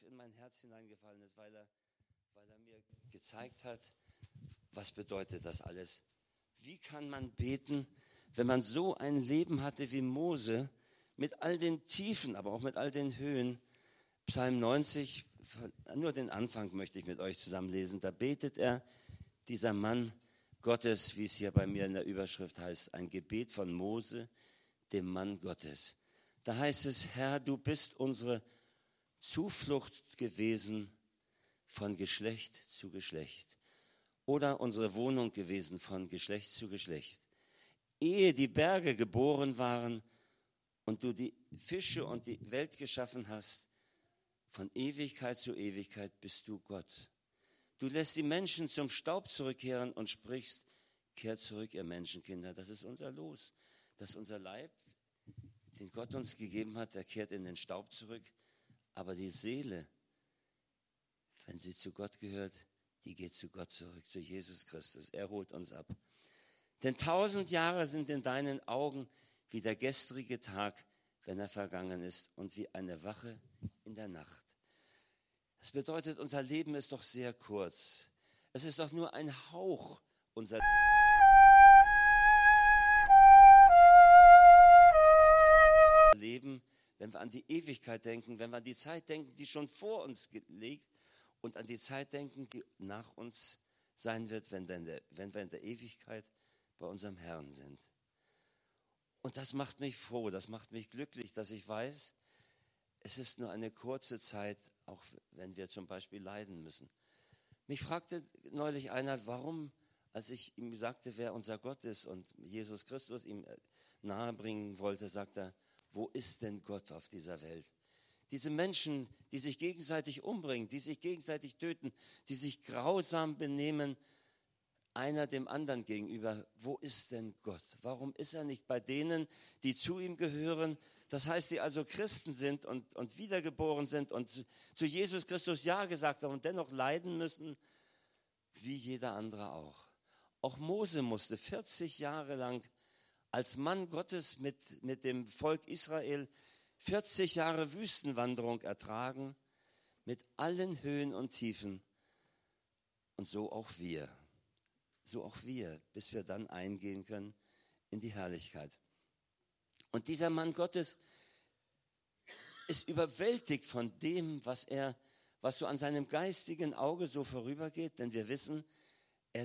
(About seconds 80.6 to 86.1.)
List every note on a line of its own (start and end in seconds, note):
80.60 81.20 G#5
81.20 81.82 G5
81.82 83.06 G#5
83.07 83.68 G5
83.68 84.92 F5
84.92 86.13 D#5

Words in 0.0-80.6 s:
in mein Herz hineingefallen ist, weil er weil er mir gezeigt hat, was bedeutet das alles. Wie kann man beten, wenn man so ein Leben hatte wie Mose, mit all den Tiefen, aber auch mit all den Höhen? Psalm 90, nur den Anfang möchte ich mit euch zusammenlesen. Da betet er, dieser Mann Gottes, wie es hier bei mir in der Überschrift heißt, ein Gebet von Mose, dem Mann Gottes. Da heißt es, Herr, du bist unsere Zuflucht gewesen von Geschlecht zu Geschlecht oder unsere Wohnung gewesen von Geschlecht zu Geschlecht. Ehe die Berge geboren waren und du die Fische und die Welt geschaffen hast, von Ewigkeit zu Ewigkeit bist du Gott. Du lässt die Menschen zum Staub zurückkehren und sprichst, kehrt zurück, ihr Menschenkinder. Das ist unser Los. Das ist unser Leib, den Gott uns gegeben hat, der kehrt in den Staub zurück. Aber die Seele, wenn sie zu Gott gehört, die geht zu Gott zurück, zu Jesus Christus. Er holt uns ab. Denn tausend Jahre sind in deinen Augen wie der gestrige Tag, wenn er vergangen ist, und wie eine Wache in der Nacht. Das bedeutet, unser Leben ist doch sehr kurz. Es ist doch nur ein Hauch unser